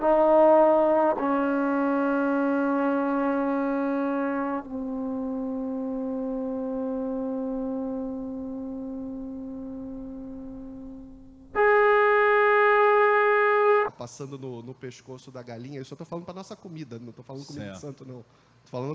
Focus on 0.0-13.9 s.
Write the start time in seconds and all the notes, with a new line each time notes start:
0.00 D#4
1.18 C#4
4.64 C4
11.55 G#4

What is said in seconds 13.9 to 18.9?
passando no, no pescoço da galinha. Isso eu estou falando para nossa comida, não estou falando comida de Certo. santo, não. Estou falando